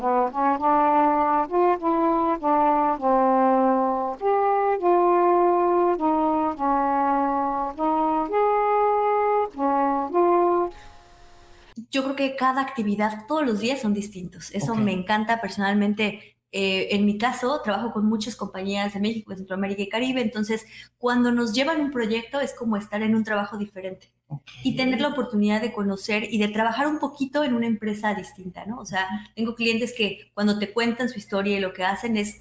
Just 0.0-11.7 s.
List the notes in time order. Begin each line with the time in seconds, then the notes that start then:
0.00 B3
0.31 C#4
0.58 D4
1.48 F4
1.77 E4
2.39 D4
2.97 C4
4.19 G4
4.78 F4
5.96 D#4
6.54 C#4
7.74 D#4
8.28 G#4
9.53 C#4
10.10 F4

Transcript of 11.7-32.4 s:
yo creo que cada actividad, todos los días son distintos. Eso me encanta personalmente. Eh, en mi caso, trabajo con muchas compañías de México, de Centroamérica y Caribe, entonces cuando nos llevan un proyecto es como estar en un trabajo diferente y tener la oportunidad de conocer y de trabajar un poquito en una empresa distinta, ¿no? O sea, tengo clientes que cuando te cuentan su historia y lo que hacen es,